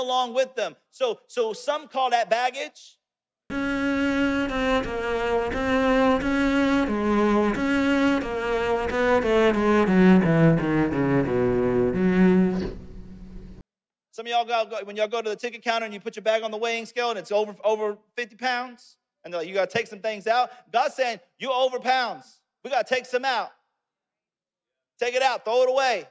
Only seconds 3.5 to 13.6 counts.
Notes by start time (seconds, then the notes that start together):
3.50 C#4
4.49 C4
4.84 A#3
5.53 C4
6.21 C#4
6.87 G#3
7.55 C#4
8.22 A#3
8.90 B3
9.22 A3
9.54 G#3
9.87 F#3
10.24 E3
10.60 D#3
10.91 C#3
11.26 B2
11.93 F#3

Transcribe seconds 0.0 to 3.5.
along with them. So, so some call that baggage.